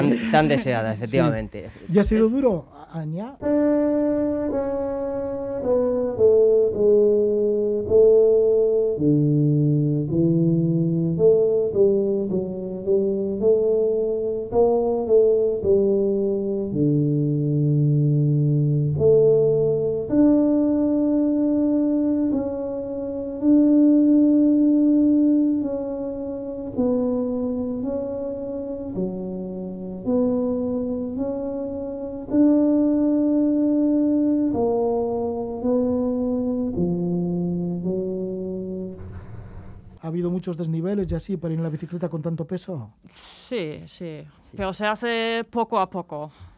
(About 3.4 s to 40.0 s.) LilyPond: \new Staff \with { instrumentName = "tuba" } { \time 4/4 \tempo 4 = 54 d'4 cis'4 b8 a8 gis4 | a4 d4 e4 a8 g8 | fis8 g8 a4 ais8 a8 g4 | d2 a4 d'4~ |
d'4 cis'4 d'2 | cis'4 b4 cis'4 fis4 | b4 cis'4 d'2 | ais4 b4 f4 fis4 | }